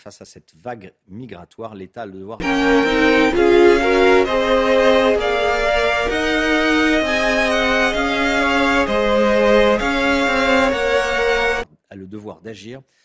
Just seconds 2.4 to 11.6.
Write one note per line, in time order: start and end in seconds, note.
2.40 2.83 A#3
2.40 2.86 C#4
2.40 3.32 A#4
2.40 3.33 G5
2.83 3.29 C4
2.83 3.32 D#4
3.32 4.27 C#4
3.32 3.78 F4
3.32 3.81 G#4
3.32 4.24 F5
3.81 4.27 F#4
3.81 4.25 A#4
4.24 5.14 C4
4.24 5.65 G#4
4.24 5.17 C5
4.24 5.16 D#5
5.14 6.07 A#3
5.14 6.10 D5
5.14 6.09 F5
5.65 7.04 A#4
6.09 7.01 D#4
6.09 8.41 D#5
6.09 7.01 F#5
7.01 7.93 C4
7.01 10.70 G#4
7.01 7.50 G#5
7.50 7.93 F#5
7.93 8.86 C#4
7.93 8.86 F5
8.41 8.87 C#5
8.86 9.79 G#3
8.86 9.78 C5
8.86 9.78 D#5
9.78 10.26 C#4
9.78 11.63 C#5
9.78 10.71 F5
10.26 10.72 C4
10.70 11.63 A#3
10.70 11.62 A#4
10.70 11.63 F#5